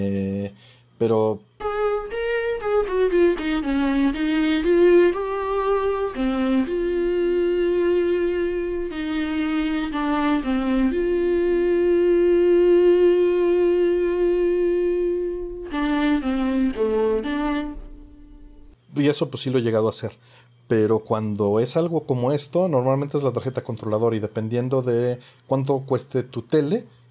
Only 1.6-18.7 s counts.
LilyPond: \new Staff \with { instrumentName = "viola" } { \time 4/4 \tempo 4 = 119 gis'4 ais'4 gis'8 fis'8 f'8 dis'8 | cis'4 dis'4 f'4 g'4~ | g'4 c'4 f'2~ | f'2~ f'8 dis'4.~ |
dis'8 d'4 c'4 f'4.~ | f'1~ | f'1 | d'4 c'4 a4 d'4 | }